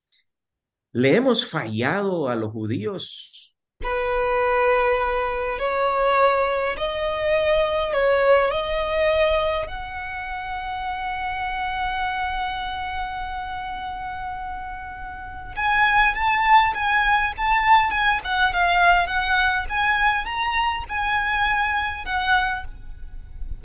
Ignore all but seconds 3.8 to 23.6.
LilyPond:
\new Staff \with { instrumentName = "violin" } { \time 4/4 \tempo 4 = 102 b'2. cis''4~ | cis''4 dis''2 cis''4 | dis''2 fis''2~ | fis''1~ |
fis''1 | gis''4 a''4 gis''4 a''4 | gis''8 fis''8 f''4 fis''4 gis''4 | ais''4 gis''2 fis''4 | }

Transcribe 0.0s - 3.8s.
¿Le hemos fallado a los judíos,